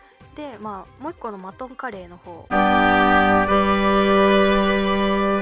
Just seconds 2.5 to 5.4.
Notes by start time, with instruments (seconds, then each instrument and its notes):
2.50 bassoon G2, clarinet B3, oboe G4, flute D5
3.47 bassoon G3, clarinet G4, oboe B4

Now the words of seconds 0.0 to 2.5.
でまあもう一個のマトンカレーの方